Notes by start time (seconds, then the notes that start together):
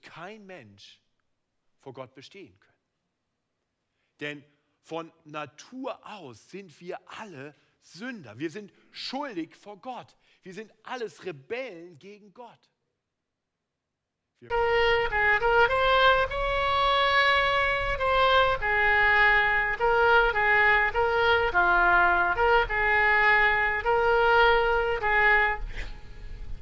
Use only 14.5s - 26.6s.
14.50 A#4
15.11 G#4
15.40 A#4
15.68 C5
16.29 C#5
17.98 C5
18.61 G#4
19.79 A#4
20.33 G#4
20.93 A#4
21.52 F4
22.35 A#4
22.68 G#4
23.84 A#4
25.01 G#4